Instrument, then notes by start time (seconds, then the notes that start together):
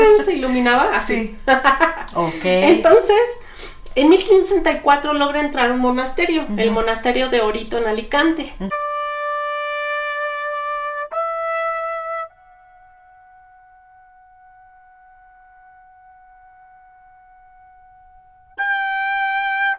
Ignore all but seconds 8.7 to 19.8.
trumpet
8.70 D5
11.11 E5
12.28 F#5
18.57 G5